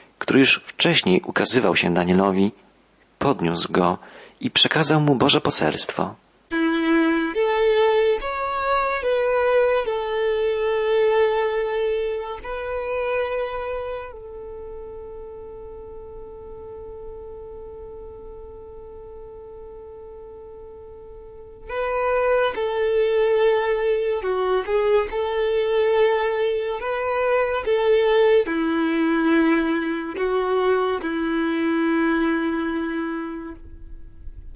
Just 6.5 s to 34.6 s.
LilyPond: \new Staff \with { instrumentName = "violin" } { \time 4/4 \tempo 4 = 71 e'4 a'4 cis''4 b'4 | a'2. b'4~ | b'4 a'2.~ | a'1~ |
a'2 b'4 a'4~ | a'4 fis'8 gis'8 a'2 | b'4 a'4 e'2 | fis'4 e'2. | }